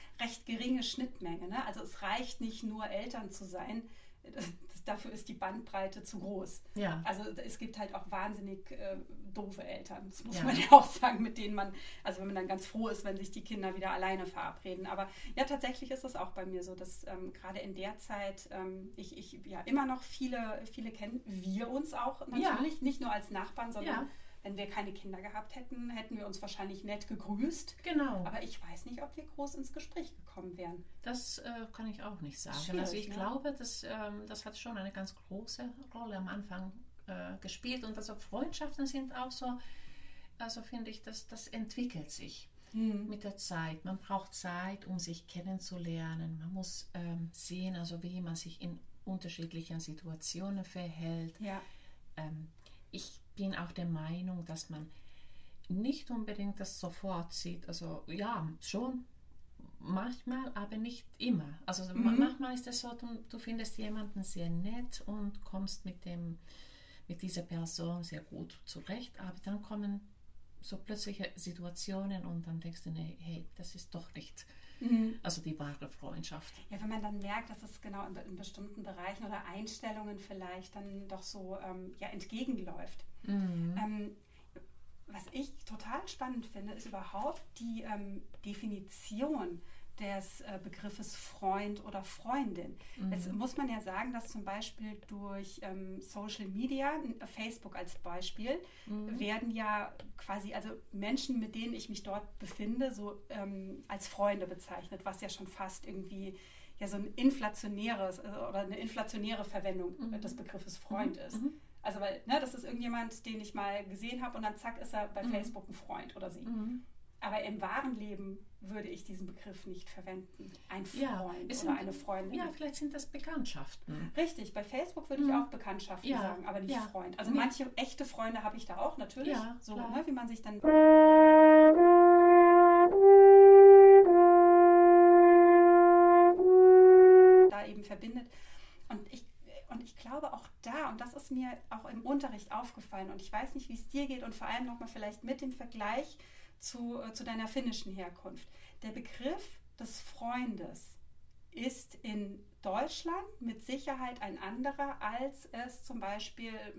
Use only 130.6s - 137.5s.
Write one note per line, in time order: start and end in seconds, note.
130.64 131.74 D#4
131.74 132.90 F4
132.91 134.05 G4
134.05 136.36 F4
136.37 137.50 F#4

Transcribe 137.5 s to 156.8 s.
da eben verbindet. Und ich, und ich glaube auch da, und das ist mir auch im Unterricht aufgefallen, und ich weiß nicht, wie es dir geht, und vor allem nochmal vielleicht mit dem Vergleich zu, äh, zu deiner finnischen Herkunft. Der Begriff des Freundes ist in Deutschland mit Sicherheit ein anderer, als es zum Beispiel